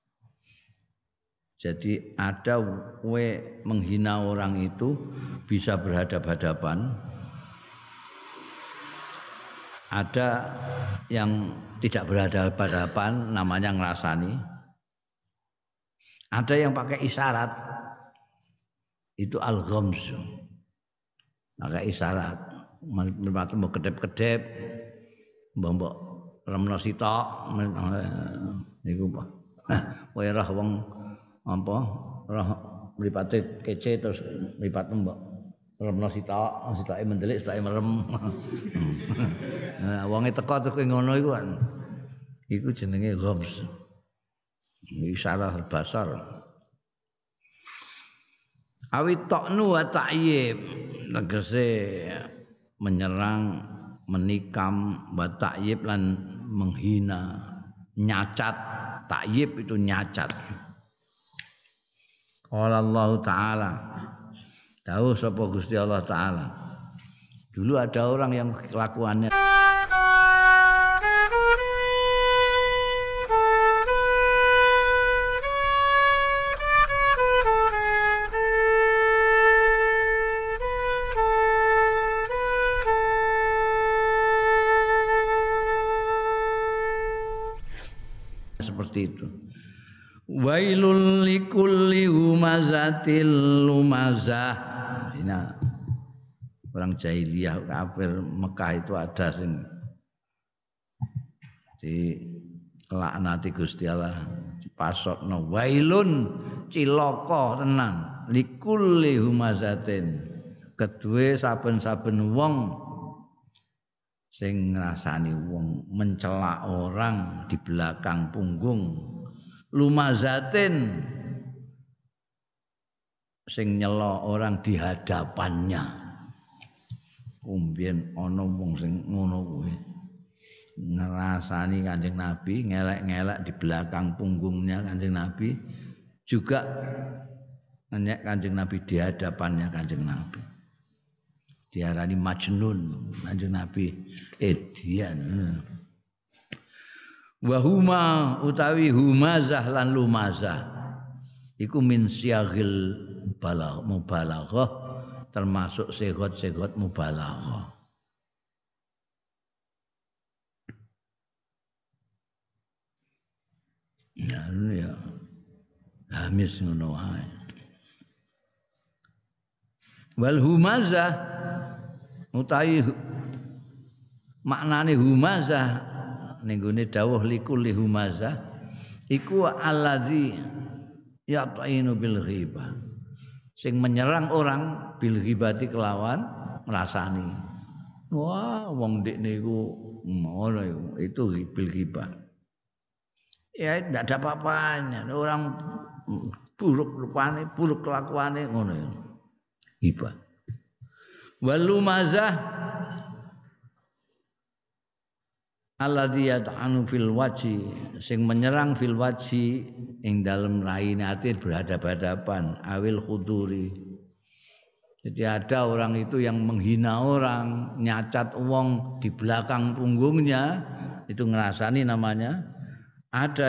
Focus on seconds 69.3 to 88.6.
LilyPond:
\new Staff \with { instrumentName = "oboe" } { \time 4/4 \tempo 4 = 105 g'4 fis'2 gis'8 ais'8 | b'2. a'4 | b'2~ b'8. cis''4~ cis''16~ | cis''8. d''8 cis''8 b'8 a'8 gis'4 a'16~ |
a'2.~ a'8. b'16~ | b'8. a'2 b'4 a'16~ | a'1~ | a'1 | }